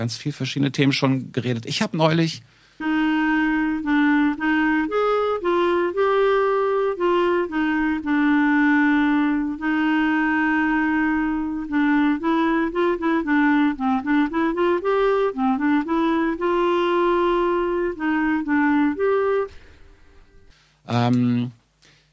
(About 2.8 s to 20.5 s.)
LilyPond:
\new Staff \with { instrumentName = "clarinet" } { \time 4/4 \tempo 4 = 115 dis'2 d'4 dis'4 | gis'4 f'4 g'2 | f'4 dis'4 d'2~ | d'4 dis'2.~ |
dis'4 d'4 e'4 f'8 e'8 | d'4 c'8 d'8 e'8 f'8 g'4 | c'8 d'8 e'4 f'2~ | f'4 dis'4 d'4 g'4 | }